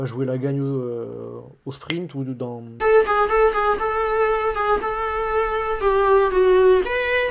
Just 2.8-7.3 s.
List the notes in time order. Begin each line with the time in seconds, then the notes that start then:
2.80 A4
3.06 G#4
3.29 A4
3.52 G#4
3.79 A4
4.55 G#4
4.81 A4
5.80 G4
6.30 F#4
6.85 B4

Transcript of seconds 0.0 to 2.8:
jouer la gagne au, sprint ou dans,